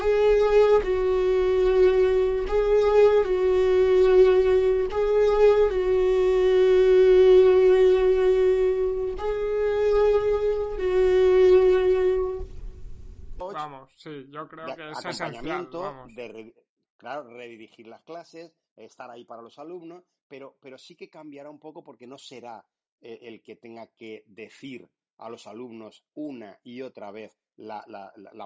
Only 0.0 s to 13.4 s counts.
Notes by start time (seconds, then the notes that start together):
0.00 G#4
0.83 F#4
2.47 G#4
3.24 F#4
4.91 G#4
5.69 F#4
9.17 G#4
10.78 F#4